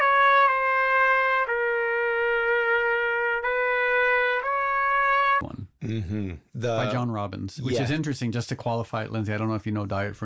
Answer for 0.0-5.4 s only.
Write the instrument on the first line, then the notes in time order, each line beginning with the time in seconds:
trumpet
0.00 C#5
0.47 C5
1.47 A#4
3.42 B4
4.42 C#5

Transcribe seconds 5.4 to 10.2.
one the, by John Robbins, which yeah. is interesting. Just to qualify it, Lindsay, I don't know if you know Diet for